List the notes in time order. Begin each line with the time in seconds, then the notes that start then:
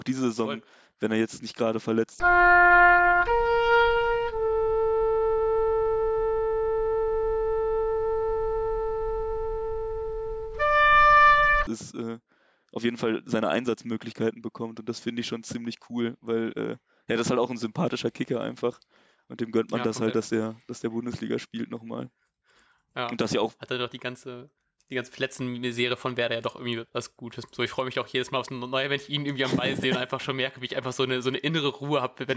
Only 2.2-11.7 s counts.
2.20 F4
3.26 A#4
4.31 A4
10.58 D5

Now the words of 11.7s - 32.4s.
ist, äh, auf jeden Fall seine Einsatzmöglichkeiten bekommt. Und das finde ich schon ziemlich cool, weil äh, ja, das ist halt auch ein sympathischer Kicker einfach. Und dem gönnt man ja, das halt, dass der, dass der Bundesliga spielt nochmal. Ja. Und das ja auch. Hat er doch die ganze, die ganze Verletzten-Misere von Werder ja doch irgendwie was Gutes. So, ich freue mich auch jedes Mal aufs Neue, wenn ich ihn irgendwie am Ball sehe und einfach schon merke, wie ich einfach so eine, so eine innere Ruhe habe, wenn